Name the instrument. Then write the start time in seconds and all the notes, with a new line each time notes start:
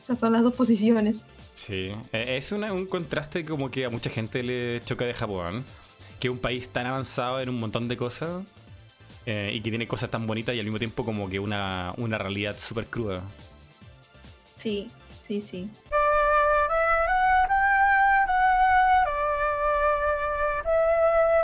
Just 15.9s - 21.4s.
flute
15.91 D5
16.69 E5
17.07 F#5
17.48 G5
18.26 F#5
19.05 D5
20.64 E5